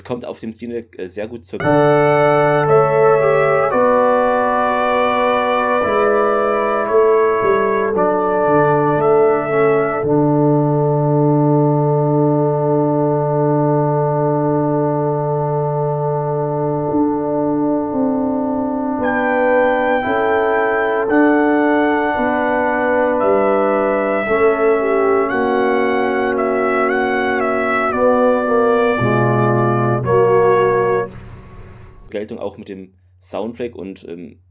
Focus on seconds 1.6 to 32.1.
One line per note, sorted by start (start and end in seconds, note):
1.60 2.67 D3
1.60 3.20 A4
1.60 2.67 D5
1.60 2.65 F#5
2.67 3.72 A3
2.67 3.71 C#5
2.67 3.70 E5
3.20 3.70 G4
3.70 5.83 B3
3.70 5.80 F#4
3.70 6.87 B4
3.70 6.86 D5
5.82 6.88 G#3
5.82 7.93 E4
6.87 7.41 A3
6.87 18.97 A4
6.87 7.92 C#5
7.42 7.94 G3
7.94 8.46 F#3
7.94 9.49 D4
7.94 9.01 D5
8.46 8.96 D3
8.96 10.01 A3
8.96 10.04 E5
9.49 10.02 C#4
10.02 16.87 D3
10.02 20.02 D4
10.02 18.99 F#5
16.90 17.92 D4
17.92 18.97 C4
18.97 20.04 B3
18.97 20.03 B4
18.97 21.08 G5
20.02 21.08 C#4
20.02 21.07 E4
20.02 22.14 A4
21.08 22.14 D4
21.08 24.25 D4
21.08 23.19 F#5
22.14 23.22 B3
22.14 24.25 B4
23.19 24.27 G3
23.19 25.29 E5
24.26 25.31 A3
24.26 27.92 C#4
24.26 24.79 A4
24.80 25.29 G4
25.29 27.93 A#3
25.29 28.96 F#4
25.29 26.34 F#5
26.36 26.89 E5
26.89 27.40 F#5
27.40 27.92 E5
27.92 28.45 B3
27.92 28.98 B3
27.92 30.02 D5
28.45 28.97 A#3
28.96 30.03 B2
28.96 30.03 G#3
28.96 30.01 F4
30.02 31.08 F#3
30.02 31.08 A#3
30.02 31.07 F#4
30.02 31.09 C#5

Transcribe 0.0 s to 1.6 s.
kommt auf dem Steam Deck äh, sehr gut zur